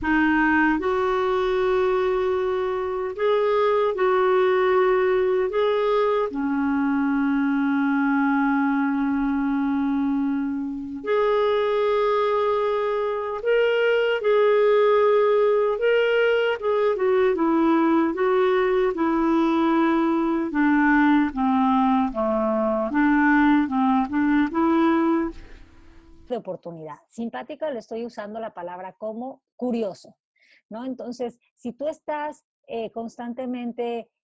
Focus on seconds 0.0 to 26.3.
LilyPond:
\new Staff \with { instrumentName = "clarinet" } { \time 4/4 \tempo 4 = 76 dis'4 fis'2. | gis'4 fis'2 gis'4 | cis'1~ | cis'2 gis'2~ |
gis'4 ais'4 gis'2 | ais'4 gis'8 fis'8 e'4 fis'4 | e'2 d'4 c'4 | a4 d'4 c'8 d'8 e'4 | }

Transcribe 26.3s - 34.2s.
de oportunidad. Simpático le estoy usando la palabra como curioso, ¿no? Entonces, si tú estás eh, constantemente